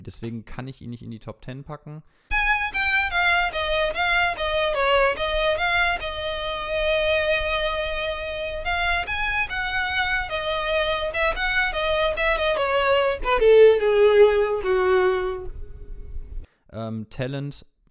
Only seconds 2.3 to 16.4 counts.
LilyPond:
\new Staff \with { instrumentName = "violin" } { \time 4/4 \tempo 4 = 146 gis''4 g''4 f''4 dis''4 | f''4 dis''4 cis''4 dis''4 | f''4 dis''2.~ | dis''2.~ dis''8 f''8~ |
f''8 gis''4 fis''2 dis''8~ | dis''4. e''8 fis''4 dis''4 | e''8 dis''8 cis''4. b'8 a'4 | gis'2 fis'2 | }